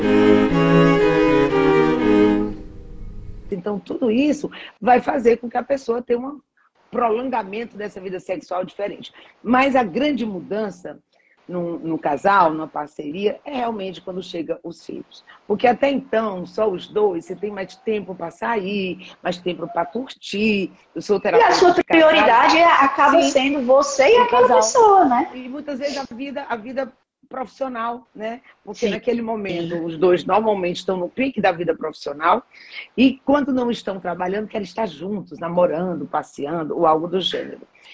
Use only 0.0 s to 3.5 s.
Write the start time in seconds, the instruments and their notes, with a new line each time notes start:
0.00 cello G#2, viola C4, violin D#4 G#4
0.49 cello E3, viola C#4, violin G#4 C#5
0.99 cello D#3, viola D#4, violin B4
1.26 cello C#3
1.49 cello D#3, viola C#4, violin G4 A#4
1.75 viola B3
1.98 cello G#2, violin D#4 G#4